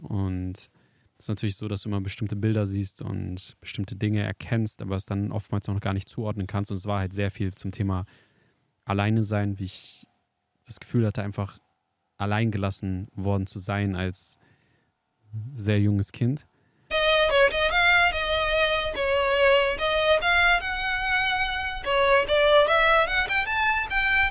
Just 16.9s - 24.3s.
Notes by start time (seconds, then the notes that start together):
16.90 D#5
17.29 C#5
17.50 D#5
17.71 F5
18.12 D#5
18.95 C#5
19.78 D#5
20.21 F5
20.60 F#5
21.84 C#5
22.27 D5
22.67 E5
23.07 F#5
23.28 G5
23.46 A5
23.90 G5